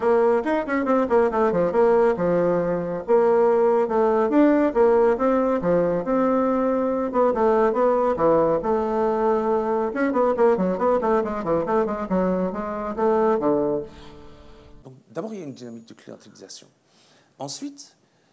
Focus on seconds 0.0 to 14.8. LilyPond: \new Staff \with { instrumentName = "bassoon" } { \time 4/4 \tempo 4 = 139 ais4 dis'8 cis'8 c'8 ais8 a8 f8 | ais4 f2 ais4~ | ais4 a4 d'4 ais4 | c'4 f4 c'2~ |
c'8 b8 a4 b4 e4 | a2. cis'8 b8 | ais8 fis8 b8 a8 gis8 e8 a8 gis8 | fis4 gis4 a4 d4 | }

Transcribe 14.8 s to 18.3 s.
Donc d'abord, il y a une dynamique de clientélisation. Ensuite,